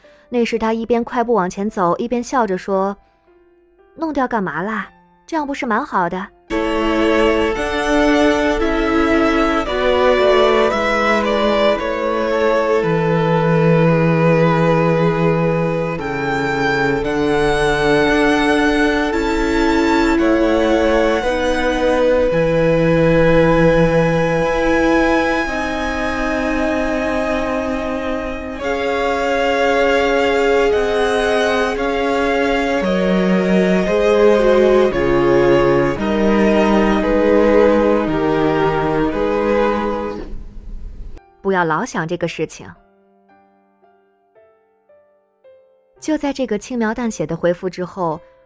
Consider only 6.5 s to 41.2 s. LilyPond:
<<
  \new Staff \with { instrumentName = "violin" } { \time 4/4 \tempo 4 = 57 cis''4 fis''4 e''4 d''4 | e''8 d''8 cis''4 b'2~ | b'4 g''4 fis''2 | a''4 fis''2 gis''4~ |
gis''1~ | gis''4 f''2 fis''4 | f''4 dis''2 cis''4 | dis''4 b'4 ais'4 b'4 | }
  \new Staff \with { instrumentName = "violin" } { \time 4/4 a'2. b'4~ | b'4. a'4. gis'4~ | gis'4 a'2.~ | a'4 cis''4 b'2~ |
b'2 dis''2~ | dis''4 cis''2 dis''4 | cis''2 c''4 gis'4 | ais'4 gis'4 g'4 gis'4 | }
  \new Staff \with { instrumentName = "viola" } { \time 4/4 e'4 d'4 e'4 fis'4 | e'1~ | e'2 d'2 | e'2 dis'4 e'4~ |
e'2 dis'2~ | dis'4 gis'2.~ | gis'4 ais'4 gis'8 fis'8 f'4 | dis'1 | }
  \new Staff \with { instrumentName = "cello" } { \time 4/4 a4 d'4 cis'4 b8 a8 | gis4 a4 e2~ | e4 cis4 d4 d'4 | cis'4 a4 b4 e4~ |
e4 e'4 c'2~ | c'4 cis'2 c'4 | cis'4 fis4 gis4 cis4 | g4 gis4 dis4 gis4 | }
>>